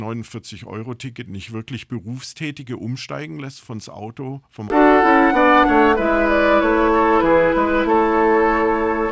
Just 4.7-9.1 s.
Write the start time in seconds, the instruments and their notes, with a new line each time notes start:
4.70 bassoon D4, clarinet F#4, oboe A4, flute F#5
5.02 bassoon C#4, clarinet E4
5.32 bassoon B3, clarinet D4, oboe D5
5.67 bassoon A3, oboe C#5
5.96 bassoon G#3, clarinet E4, oboe B4, flute E5
6.29 flute D5
6.60 bassoon A3, flute C#5
6.93 oboe A4
7.19 bassoon E3, oboe G#4, flute B4
7.55 bassoon G#3, oboe B4
7.84 bassoon A3, oboe A4, flute C#5